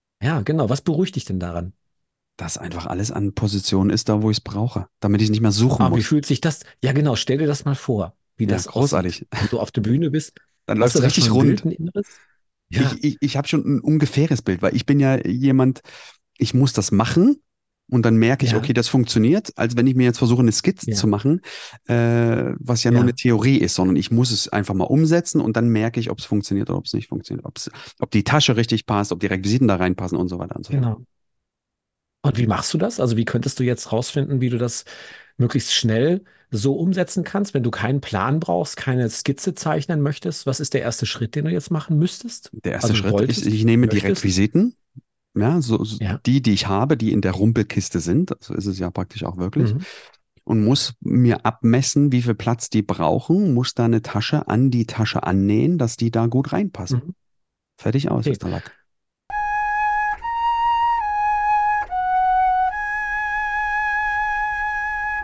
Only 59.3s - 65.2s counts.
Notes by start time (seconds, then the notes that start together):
59.30 G#5
60.21 A#5
61.00 G#5
61.89 F#5
62.70 G#5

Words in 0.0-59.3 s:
Ja, genau. Was beruhigt dich denn daran? dass einfach alles an Position ist, da wo ich es brauche, damit ich es nicht mehr suchen Ah, wie muss. fühlt sich das? Ja, genau. Stell dir das mal vor, wie Ja, das aussieht, großartig. wenn du auf der Bühne bist. Dann läuft du es richtig rund. Ja, Ich, ich, ich habe schon ein ungefähres Bild, weil ich bin ja jemand, ich muss das machen und dann merke ich, ja, okay, das funktioniert, als wenn ich mir jetzt versuche, eine Skizze zu ja, machen, äh, was ja nur eine ja. Theorie ist, sondern ich muss es einfach mal umsetzen und dann merke ich, ob es funktioniert oder ob es nicht funktioniert, ob's, ob die Tasche richtig passt, ob die Requisiten da reinpassen und so weiter und so fort. Genau. Und wie machst du das? Also wie könntest du jetzt rausfinden, wie du das möglichst schnell so umsetzen kannst, wenn du keinen Plan brauchst, keine Skizze zeichnen möchtest? Was ist der erste Schritt, den du jetzt machen müsstest? Der erste Also Schritt ist, wolltest, ich nehme die möchtest? Requisiten, ja, so, Ja. die, die ich habe, die in der Rumpelkiste sind, so ist es ja praktisch auch wirklich, Mhm. und muss mir abmessen, wie viel Platz die brauchen, muss da eine Tasche an die Tasche annähen, dass die da gut reinpassen. Mhm. Fertig aus Okay. ist der Lack.